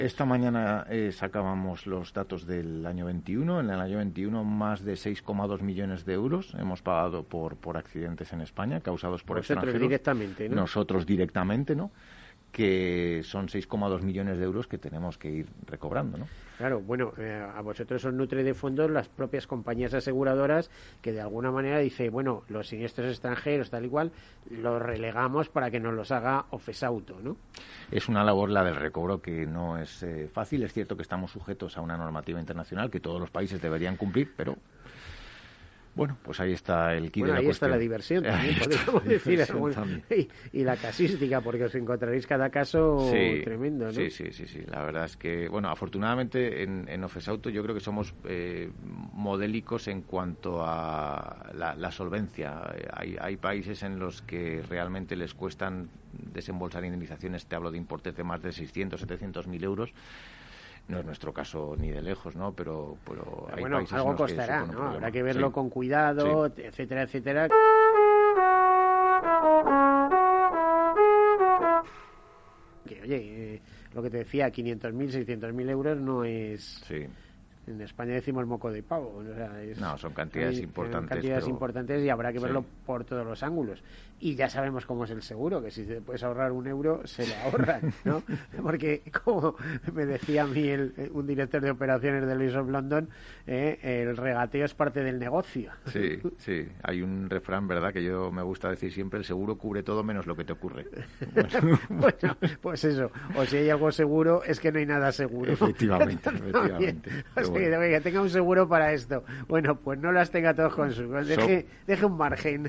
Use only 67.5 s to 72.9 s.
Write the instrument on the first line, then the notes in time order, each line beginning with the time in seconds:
trombone
67.50 A4
67.93 G#4
68.36 F#4
69.23 E4
69.42 D#4
69.68 C#4
70.10 F#4
70.52 E4
70.95 G#4
71.39 F#4
71.61 E4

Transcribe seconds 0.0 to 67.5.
Esta mañana eh, sacábamos los datos del año 21. En el año 21 más de 6,2 millones de euros hemos pagado por, por accidentes en España causados por Nosotros extranjeros. directamente, ¿no? Nosotros directamente, ¿no? Que son 6,2 millones de euros que tenemos que ir recobrando, ¿no? Claro, bueno, eh, a vosotros os nutre de fondos las propias compañías aseguradoras que de alguna manera dice, bueno, los siniestros extranjeros, tal y cual, los relegamos para que nos los haga Ofesauto, ¿no? Es una labor la del recobro que no es eh, fácil. Es cierto que estamos sujetos a una normativa internacional que todos los países deberían cumplir, pero bueno, pues ahí está el kit bueno, ahí está la diversión también, podríamos decir. Y, la casística, porque os encontraréis cada caso tremendo, ¿no? Sí, sí, sí, sí. La verdad es que, bueno, afortunadamente en, en Ofesauto yo creo que somos eh, modélicos en cuanto a la, solvencia. Hay, hay países en los que realmente les cuestan desembolsar indemnizaciones, te hablo de importes de más de 600, 700 mil euros no es nuestro caso ni de lejos, ¿no? Pero, pero hay bueno, países algo costará, ¿no? Habrá que verlo con cuidado, etcétera, etcétera.